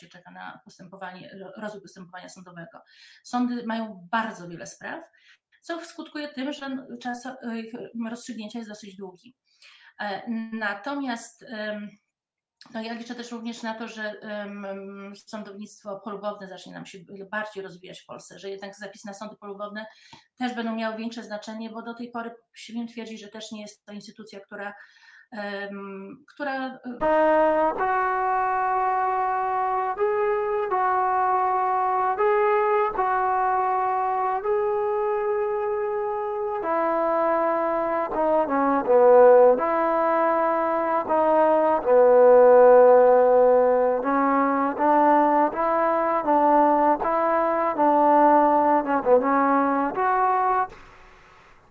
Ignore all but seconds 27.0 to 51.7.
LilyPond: \new Staff \with { instrumentName = "trombone" } { \time 4/4 \tempo 4 = 81 dis'4 fis'2. | gis'4 fis'2 gis'4 | fis'2 gis'2~ | gis'4 e'2 dis'8 cis'8 |
b4 e'2 dis'4 | b2. cis'4 | d'4 e'4 d'4 e'4 | d'4. cis'16 b16 cis'4 fis'4 | }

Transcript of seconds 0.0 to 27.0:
się czeka na postępowanie, rozwój postępowania sądowego. Sądy mają bardzo wiele spraw, co skutkuje tym, że czas rozstrzygnięcia jest dosyć długi. Natomiast no ja liczę też również na to, że um, sądownictwo polubowne zacznie nam się bardziej rozwijać w Polsce, że jednak zapisy na sądy polubowne też będą miały większe znaczenie, bo do tej pory śmiem twierdzić, że też nie jest to instytucja, która, um, która